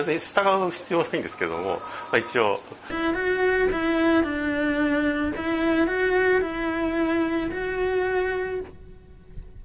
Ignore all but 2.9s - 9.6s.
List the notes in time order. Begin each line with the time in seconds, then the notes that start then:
2.90 E4
3.14 F#4
3.71 E4
4.23 D4
5.35 E4
5.87 F#4
6.41 E4
7.51 F#4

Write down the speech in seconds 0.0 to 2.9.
別に従う必要ないんですけども、まあ、一応